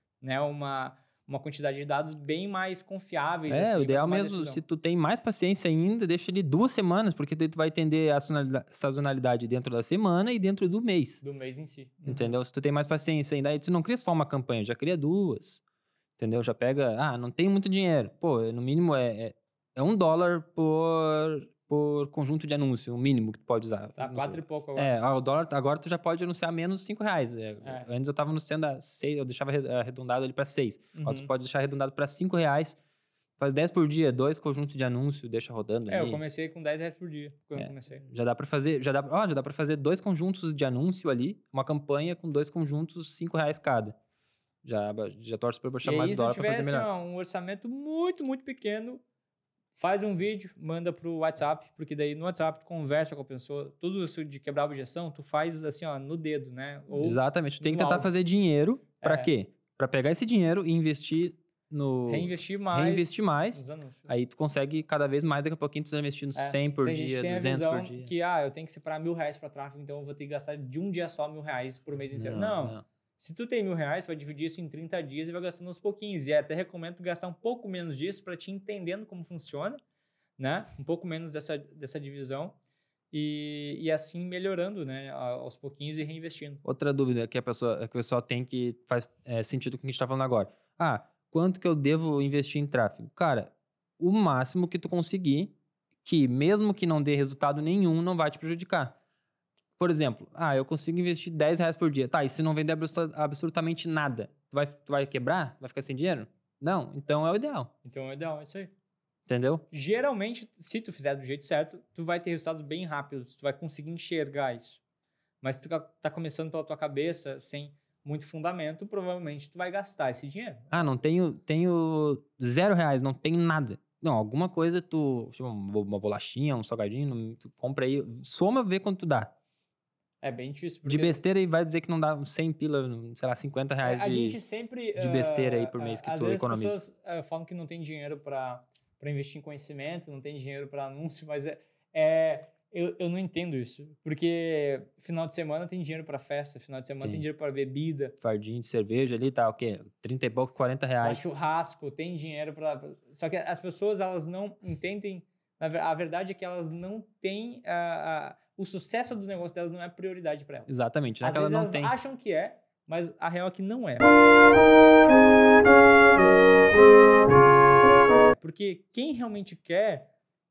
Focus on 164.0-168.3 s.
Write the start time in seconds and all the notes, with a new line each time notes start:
164.00 D4 F4 A#4 F5
164.52 D#4 G5
165.07 C4 G#4 G#5
165.63 C#4 F5
166.16 F#3 A#4 D#5
166.72 G#3 C4 G#4
167.27 C#3 F4 C#5
167.82 C#4
168.08 B3 D#4